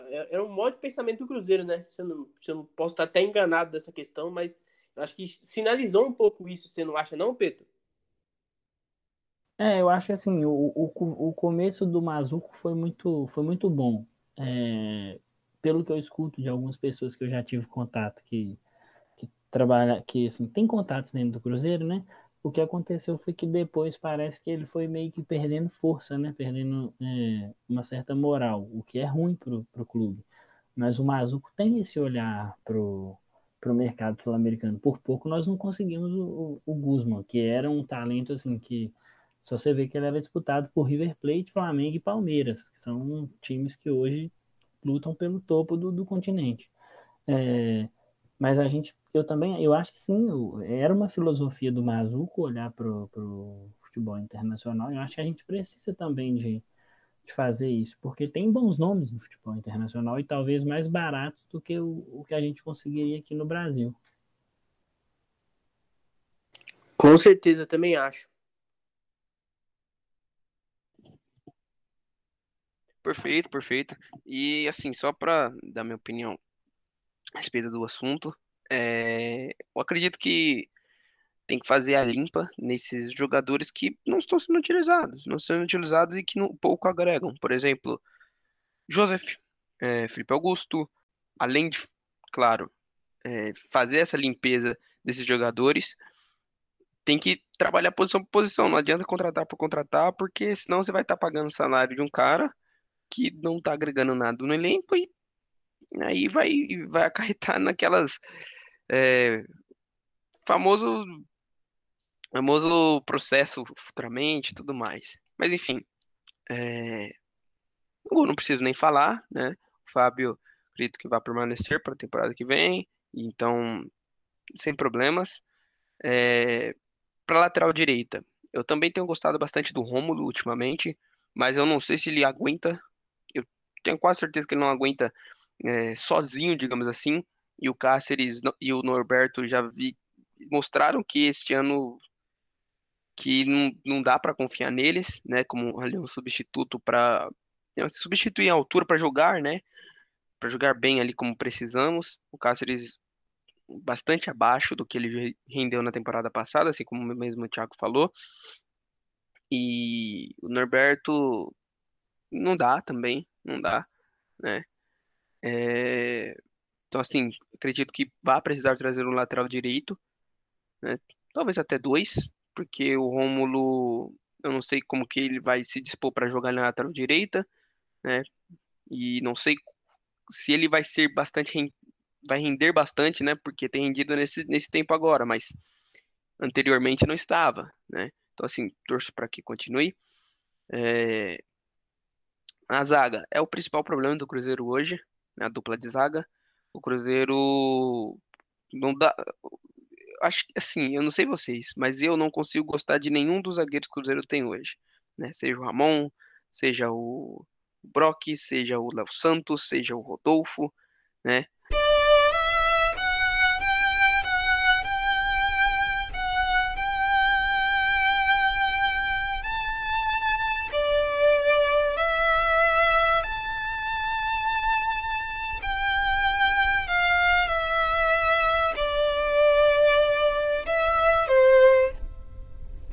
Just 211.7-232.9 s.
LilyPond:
\new Staff \with { instrumentName = "violin" } { \time 4/4 \tempo 4 = 95 d''4 e''4 fis''4 g''4 | fis''4 g''2 fis''4 | g''1~ | g''16 a''2 d''4.~ d''16~ |
d''16 e''2 a''4.~ a''16~ | a''2 g''2 | f''4 e''2 d''4~ | d''2 e''4 c''4 | }